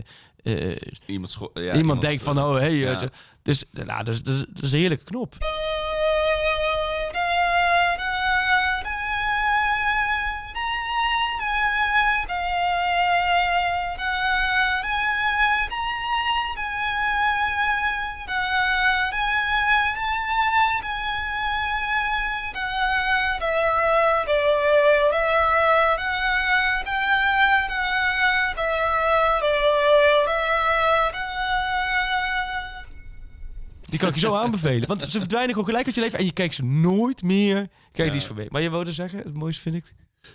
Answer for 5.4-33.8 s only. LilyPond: \new Staff \with { instrumentName = "violin" } { \time 4/4 \tempo 4 = 70 dis''2 f''4 fis''4 | gis''2 ais''4 gis''4 | f''2 fis''4 gis''4 | ais''4 gis''2 fis''4 |
gis''4 a''4 gis''2 | fis''4 e''4 d''4 e''4 | fis''4 g''4 fis''4 e''4 | d''4 e''4 fis''2 | }